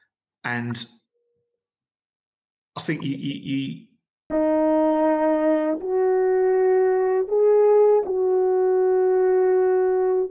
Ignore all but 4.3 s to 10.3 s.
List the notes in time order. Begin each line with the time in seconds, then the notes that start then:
4.30 D#4
5.80 F#4
7.28 G#4
8.05 F#4